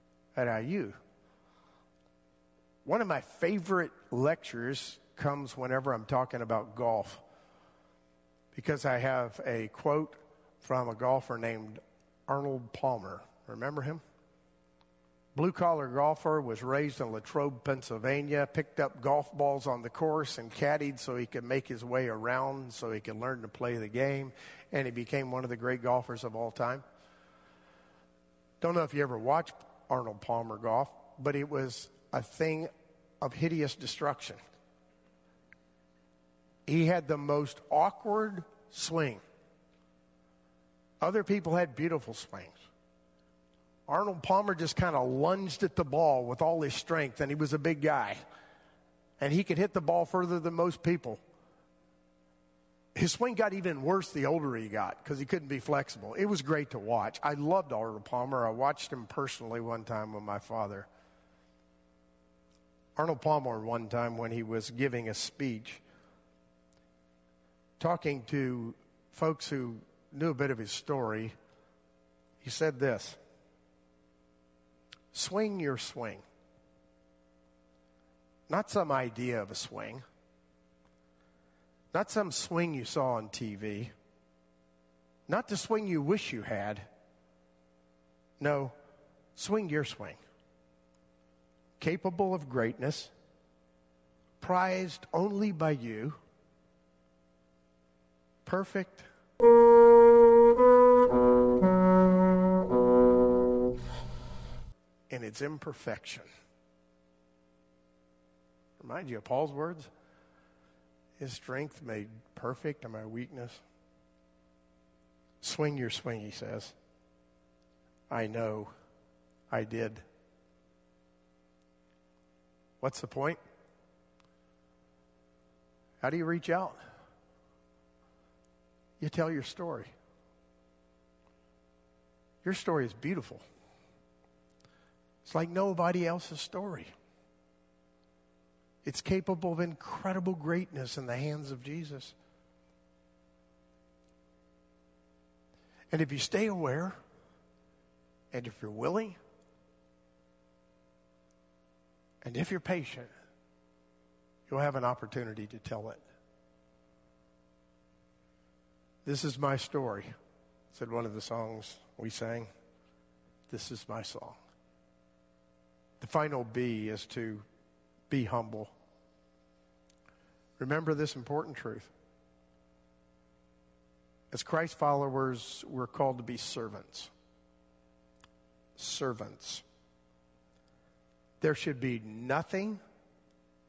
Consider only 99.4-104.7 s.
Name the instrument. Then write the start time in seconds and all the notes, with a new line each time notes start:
bassoon
99.40 A#3
100.55 B3
101.09 B2
101.60 F#3
102.68 B2